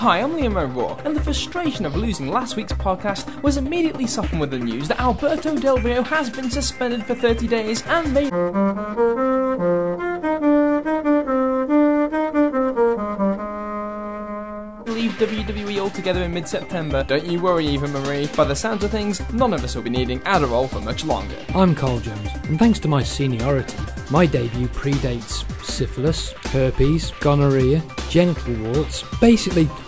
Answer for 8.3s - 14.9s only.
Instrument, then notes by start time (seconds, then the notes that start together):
bassoon
8.31 F3
8.52 G3
8.74 G#3
8.95 A#3
9.15 C4
9.57 F3
9.97 F4
10.22 D#4
10.40 D4
10.84 D#4
11.03 D4
11.25 C4
11.67 D4
12.11 D#4
12.32 D4
12.51 C4
12.75 A#3
12.96 G#3
13.17 G3
13.36 G#3